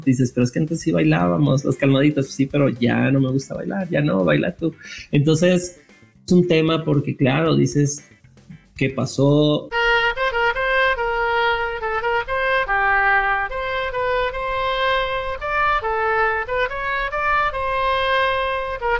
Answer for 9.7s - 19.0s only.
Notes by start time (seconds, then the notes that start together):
9.71 A#4
10.16 C5
10.32 A#4
10.54 C5
10.97 A#4
11.81 A4
12.01 A#4
12.27 C5
12.66 G4
13.50 C5
13.92 B4
14.32 C5
15.40 D5
15.82 A4
16.47 B4
16.69 C#5
17.11 D5
17.52 C5
18.80 A#4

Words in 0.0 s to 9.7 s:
Dices, pero es que antes sí bailábamos, las calmaditas, sí, pero ya no me gusta bailar, ya no, baila tú. Entonces, es un tema porque, claro, dices, ¿qué pasó?